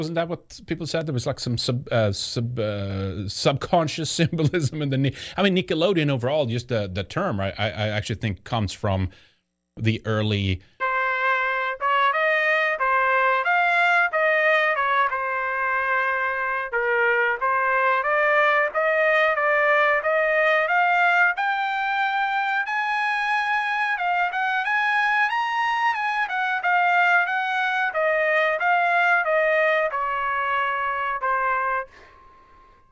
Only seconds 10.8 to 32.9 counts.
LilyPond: \new Staff \with { instrumentName = "trumpet" } { \time 4/4 \tempo 4 = 91 c''4. cis''8 dis''4 c''4 | f''4 dis''4 cis''8 c''4.~ | c''4 ais'4 c''4 d''4 | dis''4 d''4 dis''4 f''4 |
g''2 gis''2 | f''8 fis''8 gis''4 ais''4 gis''8 fis''8 | f''4 fis''4 dis''4 f''4 | dis''4 cis''2 c''4 | }